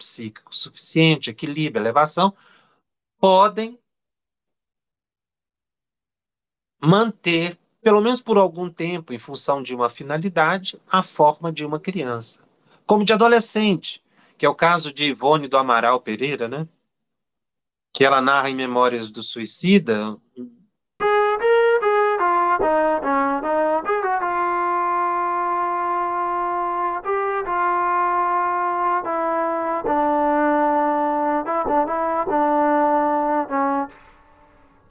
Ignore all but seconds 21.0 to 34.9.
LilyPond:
\new Staff \with { instrumentName = "trombone" } { \time 4/4 \tempo 4 = 149 gis'4 ais'4 gis'4 f'4 | dis'4 cis'4 dis'4 gis'8 fis'8 | f'1~ | f'2. g'4 |
f'1 | e'2 d'2~ | d'2 e'8 d'8 e'4 | d'2. cis'4 | }